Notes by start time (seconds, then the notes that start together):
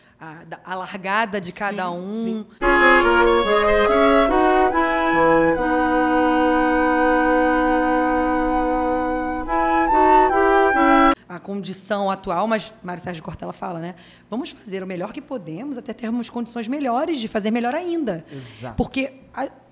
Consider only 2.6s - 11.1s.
2.61 C#4 F4 G#4 C#5
2.79 C4
3.03 A#3 A#4
3.25 C#5
3.44 G#3 G#4 D#5
3.66 C5
3.88 C#4 C#5 E5
4.27 D#4 F#4 B4 F#5
4.71 E4 G#5
5.12 E3
5.54 B3 D#4 F#5
9.45 E4 G#5
9.87 D#4 F#4 A5
10.28 E4 G4 G5
10.73 C#4 E4 E5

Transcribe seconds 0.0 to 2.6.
a, da- a largada de cada Sim, um, sim.